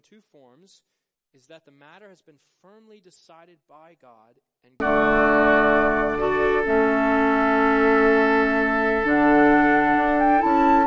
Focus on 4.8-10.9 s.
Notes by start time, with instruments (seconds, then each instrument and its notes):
4.80 bassoon D3, clarinet A3, oboe F#4, flute D5
6.18 clarinet F#4, oboe A4
6.64 bassoon A3, clarinet C#4, flute E5
9.04 bassoon D3, clarinet D4, flute F#5
9.95 bassoon D4
10.19 flute G5
10.38 bassoon C#4, clarinet E4, flute A5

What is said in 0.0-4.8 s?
two forms is that the matter has been firmly decided by God, and